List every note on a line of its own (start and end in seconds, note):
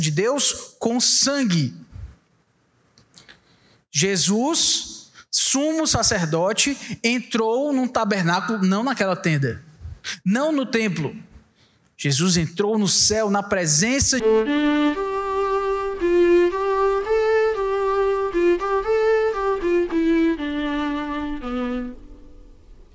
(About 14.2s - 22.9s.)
14.20 14.45 A3
14.45 14.94 D4
14.94 15.98 G4
16.01 16.51 F4
16.51 17.03 G4
17.05 17.54 A4
17.54 18.32 G4
18.33 18.59 F4
18.59 18.84 G4
18.84 19.33 A4
19.33 19.59 G4
19.61 19.87 F4
19.91 20.37 E4
20.37 21.41 D4
21.41 21.93 B3